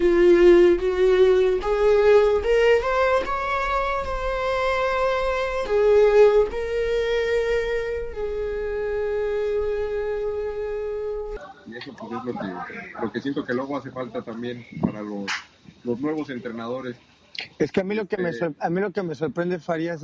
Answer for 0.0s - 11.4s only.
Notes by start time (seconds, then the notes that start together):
0.00 F4
0.78 F#4
1.61 G#4
2.43 A#4
2.82 C5
3.25 C#5
4.05 C5
5.66 G#4
6.51 A#4
8.13 G#4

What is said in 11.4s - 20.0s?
Y eso pues es lo que, lo que siento que luego hace falta también para los, los nuevos entrenadores. Es que a mí lo que me Este- a mí lo que me sorprende Farías